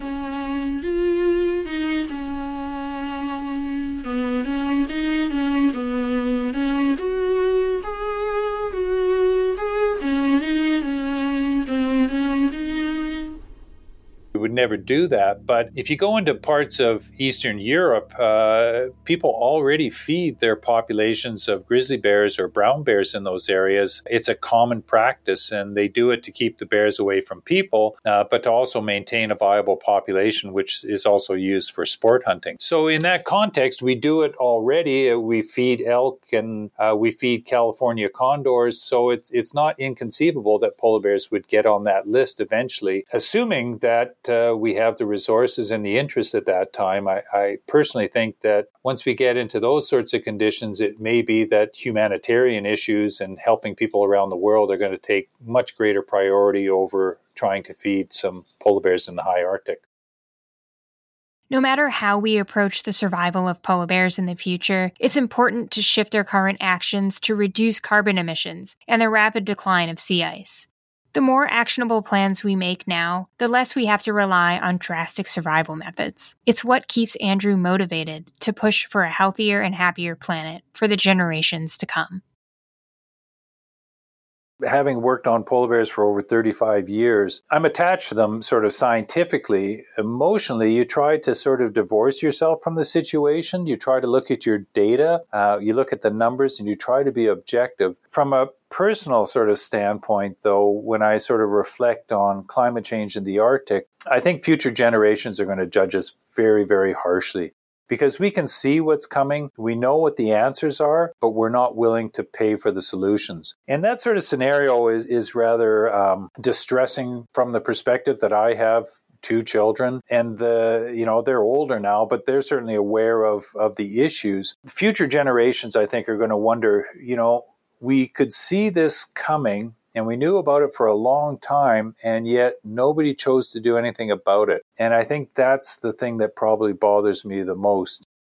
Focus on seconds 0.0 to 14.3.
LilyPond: \new Staff \with { instrumentName = "viola" } { \time 4/4 \tempo 4 = 144 cis'2 f'2 | dis'4 cis'2.~ | cis'4.~ cis'16 b4 cis'4 dis'16~ | dis'8. cis'4 b2 cis'16~ |
cis'8. fis'2 gis'4~ gis'16~ | gis'4 fis'2 gis'4 | cis'4 dis'4 cis'2 | c'4 cis'4 dis'2 | }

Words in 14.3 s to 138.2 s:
would never do that. But if you go into parts of Eastern Europe, uh, people already feed their populations of grizzly bears or brown bears in those areas, it's a common practice, and they do it to keep the bears away from people, uh, but to also maintain a viable population, which is also used for sport hunting. So, in that context, we do it already. We feed elk and uh, we feed California condors, so it's it's not inconceivable that polar bears would get on that list eventually, assuming that uh, we have the resources and the interest at that time. I, I personally think that once we get into those sorts of conditions, it may be that humanitarian issues and helping people around the world are going to take much greater priority over trying to feed some polar bears in the high Arctic. No matter how we approach the survival of polar bears in the future, it's important to shift our current actions to reduce carbon emissions and the rapid decline of sea ice. The more actionable plans we make now, the less we have to rely on drastic survival methods. It's what keeps Andrew motivated to push for a healthier and happier planet for the generations to come having worked on polar bears for over 35 years, I'm attached to them sort of scientifically. Emotionally, you try to sort of divorce yourself from the situation. You try to look at your data, uh, you look at the numbers, and you try to be objective. From a personal sort of standpoint, though, when I sort of reflect on climate change in the Arctic, I think future generations are going to judge us very, very harshly because we can see what's coming. We know what the answers are, but we're not willing to pay for the solutions. And that sort of scenario is, is rather um, distressing from the perspective that I have two children, and the you know they're older now, but they're certainly aware of of the issues. Future generations, I think, are going to wonder. You know, we could see this coming and we knew about it for a long time, and yet nobody chose to do anything about it. And I think that's the thing that probably bothers me the most.